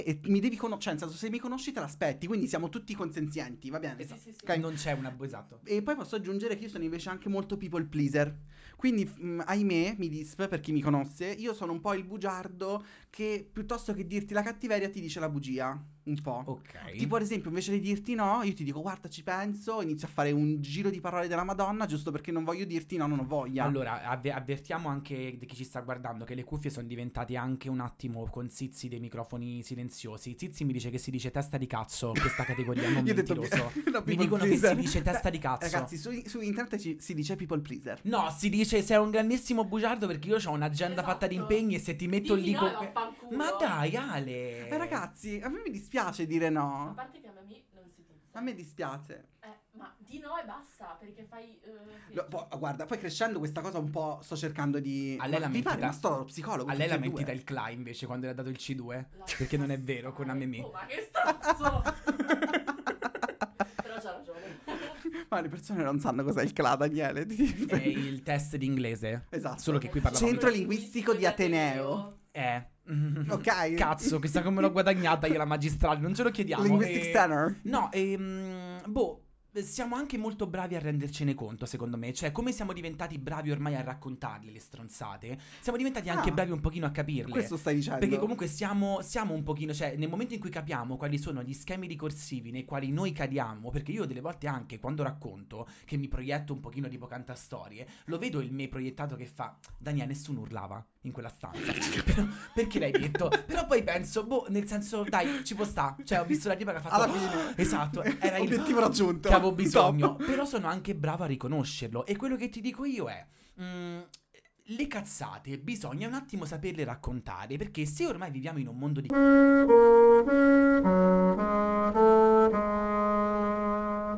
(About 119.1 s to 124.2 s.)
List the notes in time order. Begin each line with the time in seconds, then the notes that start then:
119.10 C#4
119.66 A#3
120.25 C#4
120.83 F#3
121.36 G#3
121.93 A3
122.51 G#3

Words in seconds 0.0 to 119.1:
E mi devi conoscere. Cioè, nel senso, se mi conosci, te l'aspetti. Quindi siamo tutti consenzienti, va bene? Sì, sì, sì. Ok. Non c'è una... Esatto. E poi posso aggiungere che io sono invece anche molto people pleaser. Quindi, mm, ahimè, mi disp per chi mi conosce, io sono un po' il bugiardo che piuttosto che dirti la cattiveria ti dice la bugia. Un po'. Ok. Tipo, ad esempio, invece di dirti no, io ti dico guarda, ci penso, inizio a fare un giro di parole della Madonna, giusto perché non voglio dirti no, non ho voglia. Allora, avve- avvertiamo anche di chi ci sta guardando che le cuffie sono diventate anche un attimo con Zizi dei microfoni silenziosi. Zizi mi dice che si dice testa di cazzo in questa categoria, non Io ho detto mentiroso. no, Mi dicono che si pleaser. dice testa di Eh, cazzo. Ragazzi, su, su internet ci- si dice people pleaser. No, si dice sei un grandissimo bugiardo perché io ho un'agenda Esatto. fatta di impegni e se ti metto Dimmi lì no con... Ma dai, Ale. Eh, ragazzi, a me mi dispiace dire A no. parte che a me non si pizza. A me dispiace. Eh, ma di no e basta, perché fai... eh, Lo- po- guarda, poi crescendo questa cosa un po' sto cercando di... A lei la mentita- Ma sto psicologo. A lei e mentita il Cla invece quando le ha dato il C2. La Perché non è vero, con. Amemi. Oh, ma che stronzo! Però c'ha ragione. Ma le persone non sanno cos'è il CLA, Daniele. È il test di inglese. Esatto. Solo che qui parlavamo Centro linguistico di Ateneo. Eh. Ok. Cazzo, chissà come l'ho guadagnata io la magistrale, non ce lo chiediamo. Linguistic Eh, Center. No, ehm, boh, siamo anche molto bravi a rendercene conto, secondo me. Cioè, come siamo diventati bravi ormai a raccontarle le stronzate, siamo diventati anche Ah. bravi un pochino a capirle. Questo stai dicendo. Perché comunque siamo, siamo un pochino, cioè nel momento in cui capiamo quali sono gli schemi ricorsivi nei quali noi cadiamo, perché io delle volte anche quando racconto, che mi proietto un pochino tipo cantastorie, lo vedo il me proiettato che fa, Daniele nessuno urlava in quella stanza. Però- perché l'hai detto? Però poi penso, boh, nel senso, dai, ci può sta. Cioè ho visto la tipa che ha fatto... Alla fine. Esatto, era il Obiettivo raggiunto. che avevo bisogno. Top. Però sono anche bravo a riconoscerlo. E quello che ti dico io è. mm, le cazzate bisogna un attimo saperle raccontare perché se ormai viviamo in un mondo di